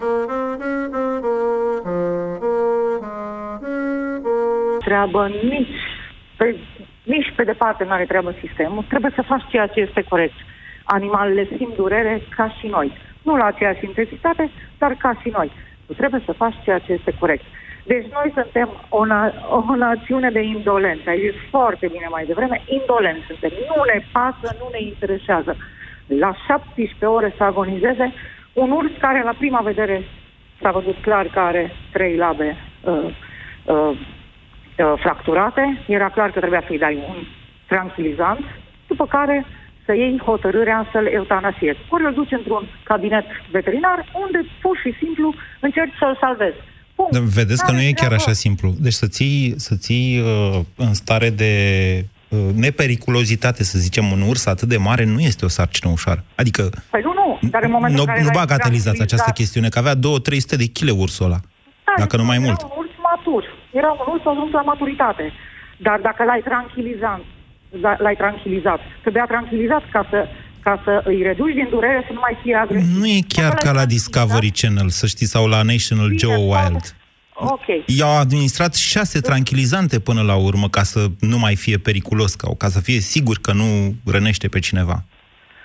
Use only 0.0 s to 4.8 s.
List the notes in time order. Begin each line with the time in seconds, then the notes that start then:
0.00 A#3
0.27 C4
0.58 C#4
0.92 C4
1.21 A#3
1.84 F3
2.39 A#3
3.00 G#3
3.60 C#4
4.23 A#3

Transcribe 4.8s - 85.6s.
treabă nici pe, nici pe departe nu are treabă sistemul. Trebuie să faci ceea ce este corect. Animalele simt durere ca și noi. Nu la aceeași intensitate, dar ca și noi. Tu trebuie să faci ceea ce este corect. Deci noi suntem o, na- o națiune de indolenți. Ai zis foarte bine mai devreme, indolenți suntem. Nu ne pasă, nu ne interesează. La 17 ore să agonizeze un urs care la prima vedere s-a văzut clar că are trei labe uh, uh, uh, fracturate. Era clar că trebuia să-i dai un tranquilizant, după care să iei hotărârea să-l eutanasiezi. Ori îl duci într-un cabinet veterinar unde pur și simplu încerci să-l salvezi. Punct. Dar Vedeți că nu N-are e chiar treabă. așa simplu. Deci să ții, să ții uh, în stare de uh, nepericulozitate, să zicem, un urs atât de mare, nu este o sarcină ușoară. Adică Păi nu, nu, dar în momentul nu, în care nu l-ai bagatelizați această tranquilizat- chestiune, că avea 2-300 de kg ursul ăla. Da, Dacă nu mai era mult. un urs matur. Era un urs ajuns la maturitate. Dar dacă l-ai tranquilizat, l- l-ai tranquilizat, trebuia tranquilizat ca să, ca să îi reduci din durere să nu mai fie agresiv. Nu e chiar Dacă ca l-ai la tranquilizat, Discovery Channel, să știți, sau la National bine, Geowild. foarte- Ok. I-au administrat șase tranquilizante până la urmă ca să nu mai fie periculos, ca, ca să fie sigur că nu rănește pe cineva.